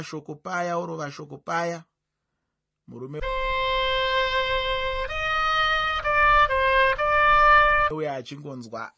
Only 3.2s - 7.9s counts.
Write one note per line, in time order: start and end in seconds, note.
3.22 5.08 C5
5.08 6.02 D#5
6.03 6.48 D5
6.48 6.95 C5
6.97 7.90 D5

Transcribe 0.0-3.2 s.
shoko paya orova shoko paya murume